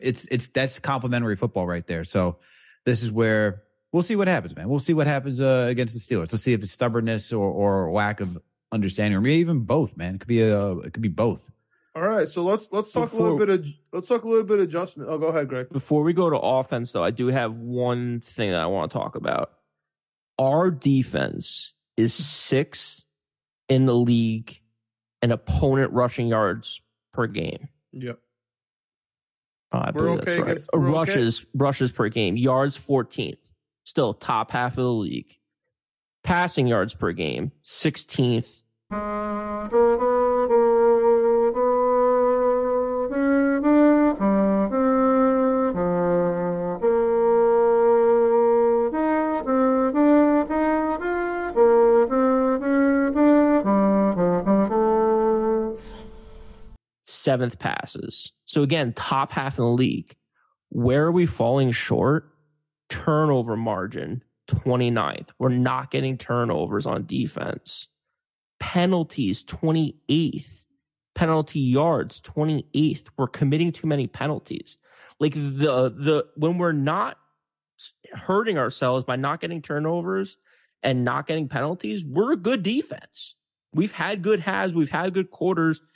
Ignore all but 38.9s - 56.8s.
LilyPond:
\new Staff \with { instrumentName = "bassoon" } { \time 4/4 \tempo 4 = 114 gis4. ais8 b4 ais4~ | ais4 b2. | cis'4 d'4 g4 c'4~ | c'4 f2 ais4~ |
ais2. dis'4 | c'4 d'4 dis'4 f'4 | ais4 c'4 cis'4 d'4 | g4 f8 g8 a2 | }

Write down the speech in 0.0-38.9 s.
It's it's that's complementary football right there. So this is where we'll see what happens, man. We'll see what happens uh, against the Steelers. Let's see if it's stubbornness or or lack of understanding, or maybe even both, man. It could be a it could be both. All right, so let's let's talk a little bit of let's talk a little bit of adjustment. Oh, go ahead, Greg. Before we go to offense, though, I do have one thing that I want to talk about. Our defense is sixth in the league in opponent rushing yards per game. Yep. Oh, I We're believe okay that's right. against- we're okay? rushes rushes per game. Yards 14th. Still top half of the league. Passing yards per game, 16th,